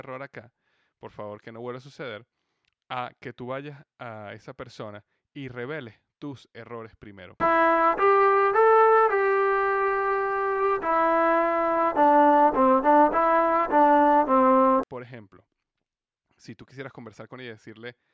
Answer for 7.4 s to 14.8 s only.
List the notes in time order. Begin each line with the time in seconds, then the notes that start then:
7.40 E4
7.98 G4
8.54 A4
9.10 G4
10.82 E4
11.95 D4
12.54 C4
12.82 D4
13.12 E4
13.70 D4
14.26 C4